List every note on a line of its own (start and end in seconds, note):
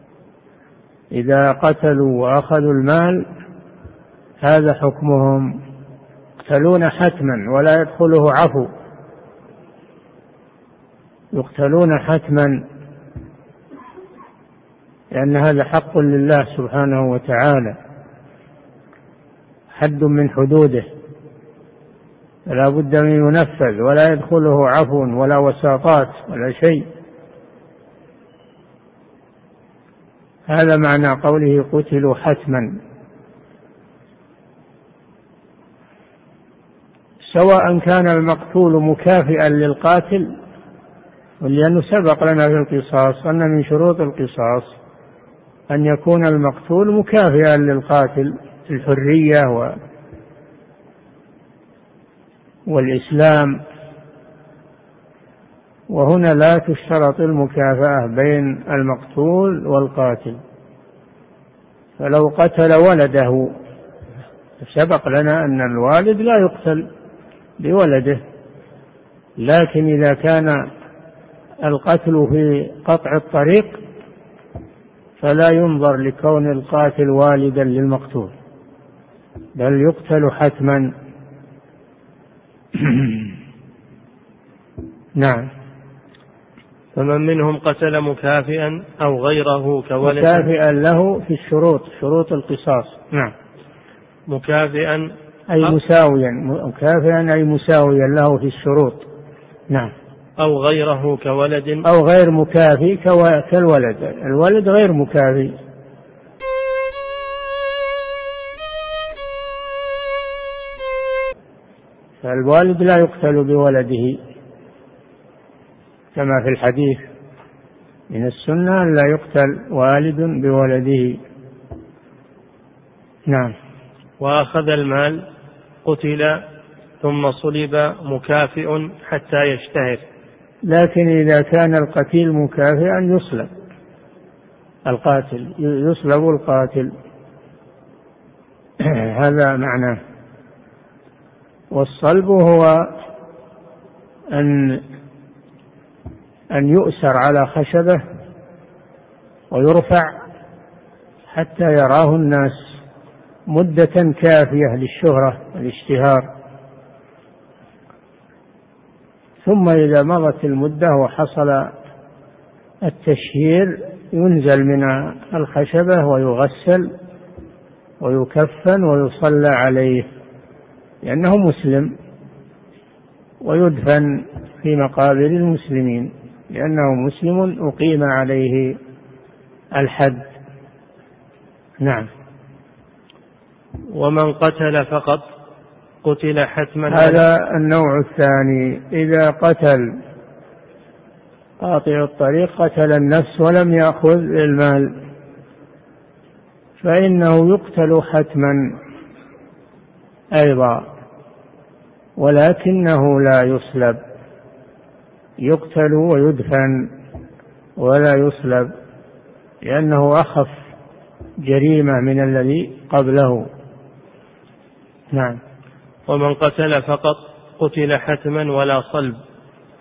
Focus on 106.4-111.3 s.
106.40 106.92 C5
106.92 108.57 C#5
108.57 109.12 D#5
109.16 110.78 C#5
110.78 111.33 C5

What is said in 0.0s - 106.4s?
إذا قتلوا وأخذوا المال هذا حكمهم. يقتلون حتما ولا يدخله عفو. يقتلون حتما. لأن هذا حق لله سبحانه وتعالى. حد من حدوده. فلا بد من ينفذ ولا يدخله عفو ولا وساطات ولا شيء. هذا معنى قوله قتلوا حتما. سواء كان المقتول مكافئا للقاتل ولأنه سبق لنا في القصاص أن من شروط القصاص أن يكون المقتول مكافئا للقاتل في الحرية و والإسلام وهنا لا تشترط المكافأة بين المقتول والقاتل. فلو قتل ولده سبق لنا أن الوالد لا يقتل بولده لكن إذا كان القتل في قطع الطريق فلا ينظر لكون القاتل والدا للمقتول بل يقتل حتما نعم. فمن منهم قتل مكافئا أو غيره كولد. مكافئا له في الشروط شروط القصاص. نعم. مكافئا أي مساويا مكافئا أي مساويا له في الشروط. نعم. أو غيره كولد. أو غير مكافي كالولد. الولد غير مكافي